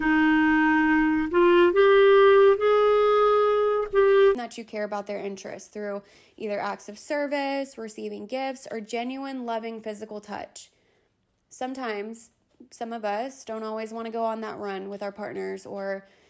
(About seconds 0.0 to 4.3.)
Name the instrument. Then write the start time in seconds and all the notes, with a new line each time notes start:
clarinet
0.00 D#4
1.30 F4
1.72 G4
2.57 G#4
3.92 G4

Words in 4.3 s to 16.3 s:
that you care about their interests through either acts of service, receiving gifts, or genuine loving physical touch. Sometimes some of us don't always want to go on that run with our partners or